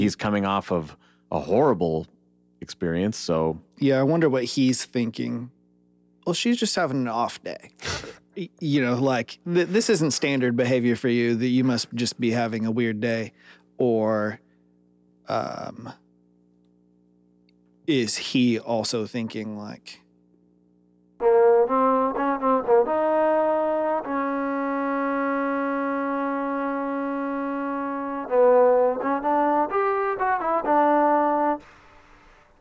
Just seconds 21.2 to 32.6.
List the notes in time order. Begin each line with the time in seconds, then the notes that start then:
21.20 A#3
21.67 C4
22.16 C#4
22.39 C4
22.66 A#3
22.85 D#4
24.04 C#4
28.28 B3
29.01 C#4
29.21 D4
29.70 G4
30.19 F#4
30.40 E4
30.65 D4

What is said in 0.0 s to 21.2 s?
he's coming off of a horrible experience. So, Yeah, I wonder what he's thinking. Well, she's just having an off day. You know, like th- this isn't standard behavior for you. That you must just be having a weird day, or um, is he also thinking like